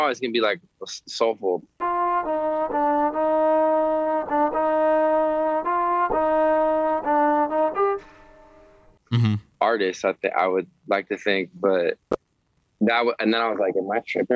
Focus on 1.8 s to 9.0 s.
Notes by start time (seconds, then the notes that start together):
1.80 F4
2.24 D#4
2.71 D4
3.12 D#4
4.29 D4
4.53 D#4
5.64 F4
6.12 D#4
7.04 D4
7.49 D#4
7.75 G4